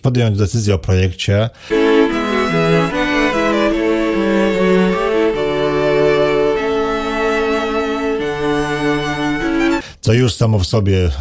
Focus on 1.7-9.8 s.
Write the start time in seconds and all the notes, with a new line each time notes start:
1.70 A3 C#4 E4 A4
2.08 G#3 B3 E5
2.29 F#4
2.49 E3 G#4
2.71 C#4
2.90 B3 D4 B4 F#5
3.12 A3
3.31 G#3 E4 E5
3.52 D5
3.71 A3 A4 C#5
4.14 G3
4.53 F#3 F#4
4.92 A3 G4
5.13 E4
5.33 D3 F#4 D5
6.56 A3 C#4 E5
8.18 D3 D4 F#5
9.40 C#4 E4
9.58 G5
9.70 A5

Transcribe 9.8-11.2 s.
co już samo w sobie